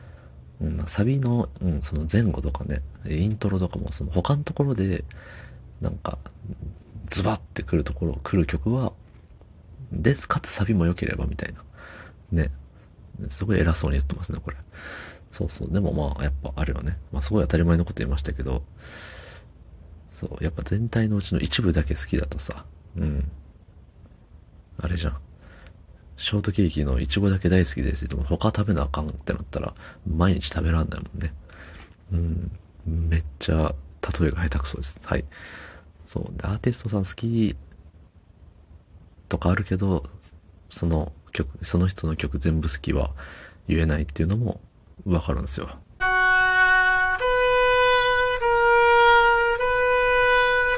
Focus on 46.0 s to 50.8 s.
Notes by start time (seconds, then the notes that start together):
46.00 F#4
47.19 B4
48.41 A#4
49.58 B4